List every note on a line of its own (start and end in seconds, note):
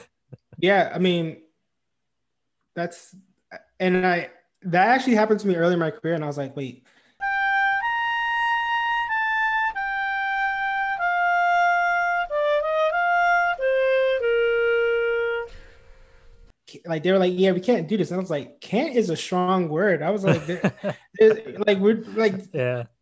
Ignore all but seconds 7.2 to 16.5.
7.20 7.81 G5
7.81 9.08 A#5
9.08 9.72 A5
9.74 10.98 G5
10.98 12.26 F5
12.29 12.61 D5
12.61 12.91 D#5
12.91 13.55 F5
13.58 14.20 C5
14.20 15.47 A#4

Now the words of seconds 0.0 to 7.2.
yeah, I mean, that's and I that actually happened to me early in my career, and I was like, wait,